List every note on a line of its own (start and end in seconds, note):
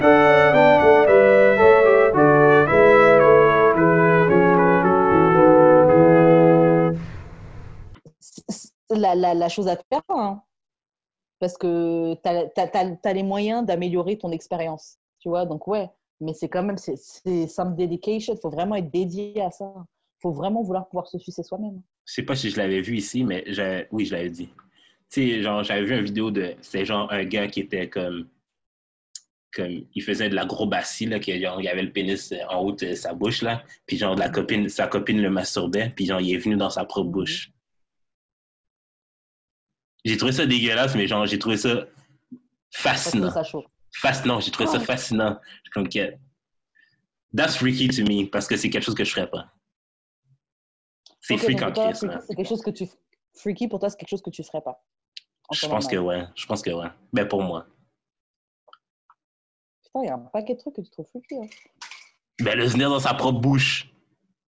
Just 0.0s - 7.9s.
0.00 0.26 D4
0.00 0.53 A4
0.00 1.58 D5
0.00 0.54 F#5
0.26 0.52 C#4
0.52 0.79 B3
0.52 1.07 D4
0.52 0.79 G5
0.79 1.07 A3
0.79 1.06 F#5
1.06 1.61 G3
1.06 1.56 B4
1.06 2.13 E5
1.56 2.14 A3
1.56 1.83 A4
1.56 2.12 C#5
1.84 2.11 G4
2.13 2.67 D3
2.13 2.66 F#4
2.13 2.68 A4
2.13 2.67 D5
2.66 3.23 G#3
2.66 4.26 E4
2.66 3.47 B4
2.66 3.19 E5
3.19 3.74 A3
3.19 3.72 C#5
3.47 3.74 A4
3.74 4.28 E3
3.74 4.83 G#4
3.74 4.29 B4
4.26 4.82 F3
4.26 5.33 C#4
4.26 4.56 C#5
4.57 4.83 B4
4.82 5.09 F#3
4.82 5.87 F#4
4.82 5.87 A4
5.10 5.33 E3
5.33 5.87 D#3
5.33 6.93 B3
5.87 6.95 E3
5.87 6.94 E4
5.87 6.95 G#4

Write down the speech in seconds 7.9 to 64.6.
la, la, la chose à faire, hein. Parce que tu as, les moyens d'améliorer ton expérience. Tu vois, donc ouais, mais c'est quand même, c'est c'est some dedication. Il faut vraiment être dédié à ça. Il faut vraiment vouloir pouvoir se sucer soi-même. Je sais pas si je l'avais vu ici, mais oui, je l'avais dit. Tu sais, genre, j'avais vu une vidéo de. C'était genre un gars qui était comme. Comme. Il faisait de la grobassie, là, il avait le pénis en haut de sa bouche, là. Puis, genre, sa copine le masturbait, puis, genre, il est venu dans sa propre bouche. J'ai trouvé ça dégueulasse, mais, genre, j'ai trouvé ça fascinant. trouve ça chaud. Fascinant, j'ai trouvé ça Ah. fascinant. Je suis comme que. That's freaky to me, parce que c'est quelque chose que je ferais pas. C'est freak donc en toi, c'est quelque chose que tu. Freaky pour toi, c'est quelque chose que tu ferais pas. Je pense que ouais. Je pense que ouais. Ben pour moi. Putain, il y a un paquet de trucs que tu trouves freaky. Hein. Ben le venir dans sa propre bouche.